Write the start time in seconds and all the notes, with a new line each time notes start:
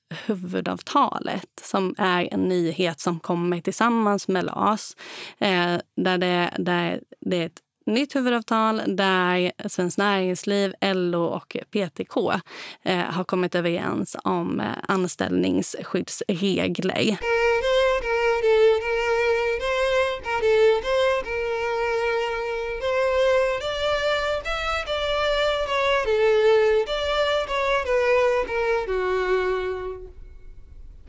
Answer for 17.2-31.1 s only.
17.21 A#4
17.61 C5
18.01 A#4
18.41 A4
18.80 A#4
19.59 C5
20.23 A#4
20.41 A4
20.82 C5
21.24 A#4
22.80 C5
23.60 D5
24.44 E5
24.86 D5
25.66 C#5
26.05 A4
26.86 D5
27.47 C#5
27.84 B4
28.47 A#4
28.86 F#4